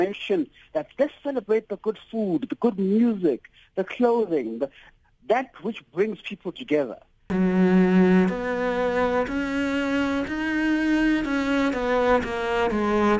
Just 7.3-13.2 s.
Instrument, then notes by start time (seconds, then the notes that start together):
cello
7.30 F#3
8.28 B3
9.27 C#4
10.27 D#4
11.24 C#4
11.73 B3
12.23 A#3
12.70 G#3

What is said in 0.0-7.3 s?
mentioned that let's celebrate the good food, the good music, the clothing, the, that which brings people together,